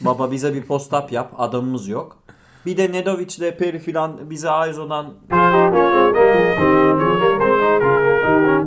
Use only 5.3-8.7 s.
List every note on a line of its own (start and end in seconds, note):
5.30 5.71 F3
5.30 5.51 F4
5.30 5.50 G#4
5.30 5.73 C5
5.50 5.72 D#4
5.50 5.71 G4
5.71 5.92 A#3
5.71 5.91 C#4
5.71 6.11 F4
5.71 6.13 C#5
5.91 6.13 G#3
5.91 6.12 C4
6.11 6.56 A#3
6.11 6.32 A#4
6.11 6.97 D#5
6.18 6.33 G3
6.33 6.54 F3
6.33 6.56 G#4
6.57 6.99 D#3
6.57 7.18 C4
6.57 6.98 G4
6.98 7.20 F3
6.98 7.18 G#4
6.98 7.39 C#5
7.18 7.40 G3
7.18 7.39 A#3
7.18 7.60 A#4
7.39 7.81 G#3
7.39 7.60 C4
7.39 7.79 C5
7.60 7.81 D#4
7.60 8.23 G#4
7.79 8.23 C#3
7.79 8.02 F4
7.79 8.63 A#4
8.02 8.22 A#3
8.22 8.66 D#3
8.22 8.43 D#4
8.22 8.65 G4
8.45 8.65 C#4